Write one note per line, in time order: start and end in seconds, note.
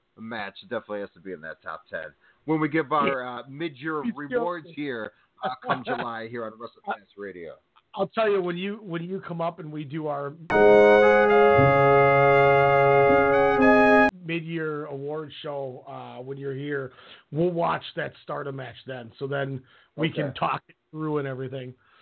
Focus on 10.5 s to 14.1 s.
10.50 11.54 G#3
10.50 11.01 D#4
10.50 11.30 C5
10.50 11.27 F#5
11.01 14.09 G#4
11.29 13.59 C#5
11.29 13.32 F5
11.57 13.08 C#3
13.08 13.57 C#4
13.32 13.58 F#5
13.57 14.08 C4
13.57 14.09 D#5
13.57 14.09 G#5